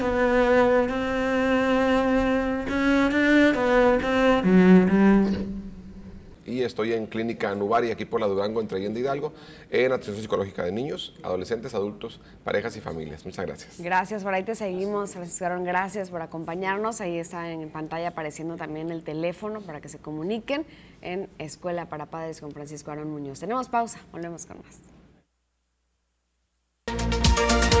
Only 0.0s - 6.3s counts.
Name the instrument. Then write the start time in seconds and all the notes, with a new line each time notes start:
cello
0.00 B3
0.88 C4
2.68 C#4
3.11 D4
3.54 B3
4.02 C4
4.43 F#3
4.88 G3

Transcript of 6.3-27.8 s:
y estoy en Clínica Nuvari, aquí por la Durango, entre Allende Hidalgo, en atención psicológica de niños, adolescentes, adultos, parejas y familias. Muchas gracias. Gracias, por ahí te seguimos, Francisco gracias por acompañarnos. Ahí está en pantalla apareciendo también el teléfono para que se comuniquen en Escuela para Padres con Francisco Aaron Muñoz. Tenemos pausa, volvemos con más.